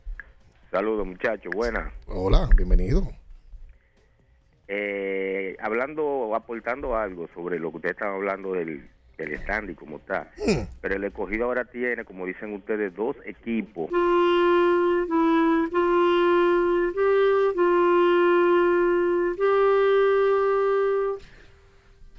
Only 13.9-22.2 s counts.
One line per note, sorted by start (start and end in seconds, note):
13.90 15.07 F4
15.07 15.67 E4
15.71 16.92 F4
16.93 17.54 G4
17.54 19.35 F4
19.37 21.18 G4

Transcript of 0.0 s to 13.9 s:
Saludos muchachos, buenas. Hola, bienvenido. Eh, hablando aportando algo sobre lo que ustedes están hablando del, del stand y cómo está. Mm. Pero el escogido ahora tiene, como dicen ustedes, dos equipos.